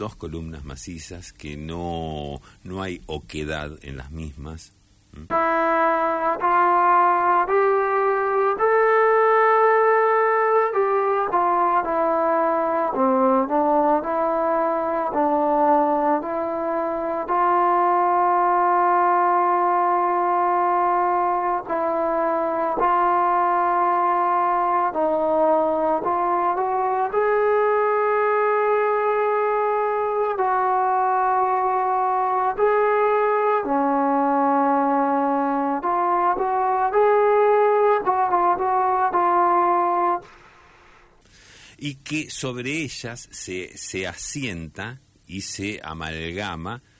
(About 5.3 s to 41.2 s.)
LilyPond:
\new Staff \with { instrumentName = "trombone" } { \time 4/4 \tempo 4 = 55 e'4 f'4 g'4 a'4~ | a'4 g'8 f'8 e'4 c'8 d'8 | e'4 d'4 e'4 f'4~ | f'2. e'4 |
f'2 dis'4 f'8 fis'8 | gis'2. fis'4~ | fis'4 gis'4 cis'2 | f'8 fis'8 gis'4 fis'16 f'16 fis'8 f'4 | }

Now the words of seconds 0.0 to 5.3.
dos columnas macizas, que no, no hay oquedad en las mismas